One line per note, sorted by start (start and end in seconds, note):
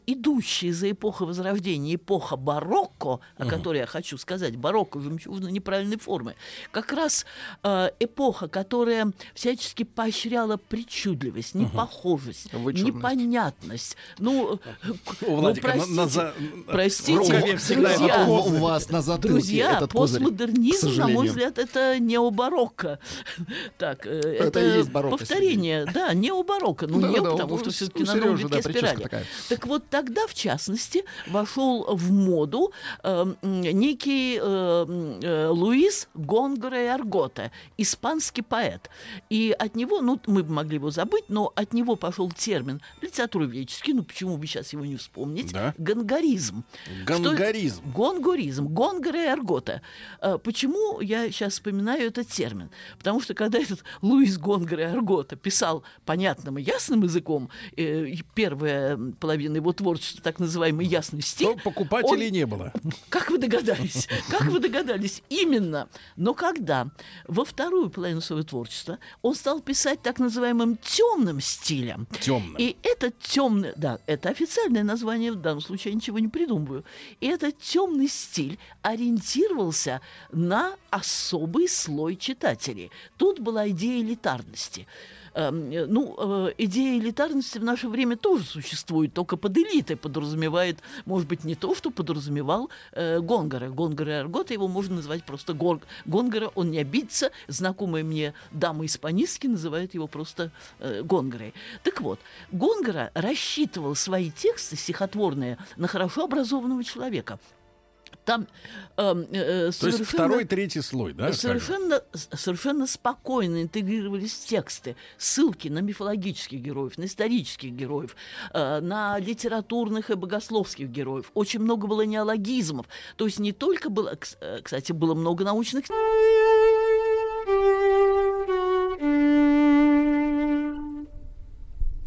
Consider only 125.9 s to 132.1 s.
125.90 127.45 A4
127.45 128.46 G4
128.46 128.97 F#4
128.97 131.04 D4